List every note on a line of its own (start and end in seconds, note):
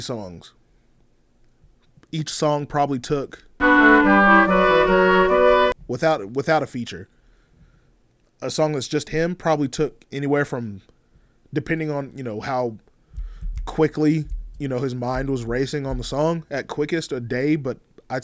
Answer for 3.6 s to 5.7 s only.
3.60 3.78 B3
3.60 4.22 D4
3.60 4.03 F#4
3.60 4.24 B4
3.78 4.00 A3
4.03 4.46 G3
4.03 4.48 G4
4.24 4.48 E4
4.24 4.45 C#5
4.45 4.67 F#3
4.45 5.72 F#4
4.45 4.86 B4
4.45 4.88 D5
4.68 4.86 E3
4.86 5.27 F#3
4.86 5.28 A#4
4.86 5.28 C#5
5.27 5.70 B3
5.27 5.72 B4
5.27 5.71 D5